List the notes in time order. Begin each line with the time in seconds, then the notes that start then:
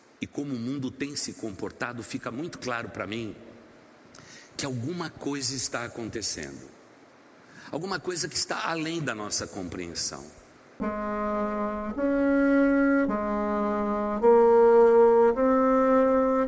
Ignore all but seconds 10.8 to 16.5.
10.80 G#3
11.96 C#4
13.07 G#3
14.21 A#3
15.34 C4